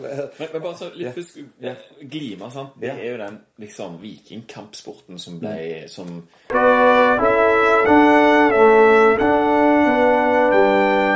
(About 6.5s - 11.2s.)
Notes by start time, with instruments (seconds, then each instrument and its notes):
6.50 tuba B3, trombone F#4, horn B4, trumpet D5
7.18 tuba C#4, trombone E4, horn A4, trumpet E5
7.85 trombone D4, tuba D4, trumpet F#5
8.49 trombone A3, tuba C#4, trumpet E5
9.18 tuba D4, trombone D4, trumpet F#5
9.85 tuba B3, horn B4
10.51 tuba G3, trumpet G5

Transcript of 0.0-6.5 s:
Men, men bara så lite ja. ja. glima sant. Det ja. är ju den liksom vikingkampsporten som blev, mm. som